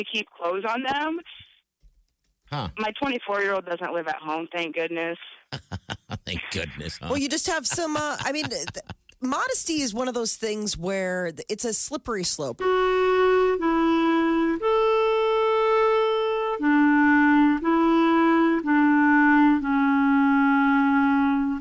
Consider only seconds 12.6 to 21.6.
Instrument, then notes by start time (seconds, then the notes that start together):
clarinet
12.60 F#4
13.58 E4
14.60 A4
16.59 D4
17.61 E4
18.63 D4
19.60 C#4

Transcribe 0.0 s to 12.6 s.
to keep clothes on them. huh? My twenty four year old doesn't live at home, thank goodness. Thank goodness. Huh? well, you just have some. Uh, I mean, th- modesty is one of those things where it's a slippery slope.